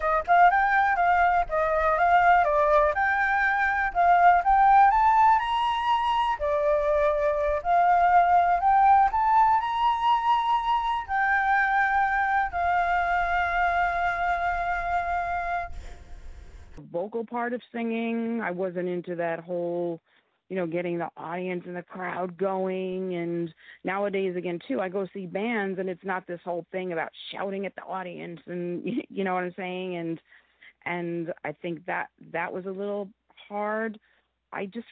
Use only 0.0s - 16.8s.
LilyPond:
\new Staff \with { instrumentName = "flute" } { \time 4/4 \tempo 4 = 122 dis''8 f''8 g''4 f''4 dis''4 | f''4 d''4 g''2 | f''4 g''4 a''4 ais''4~ | ais''4 d''2~ d''8 f''8~ |
f''4. g''4 a''4 ais''8~ | ais''2~ ais''8 g''4.~ | g''4. f''2~ f''8~ | f''1 | }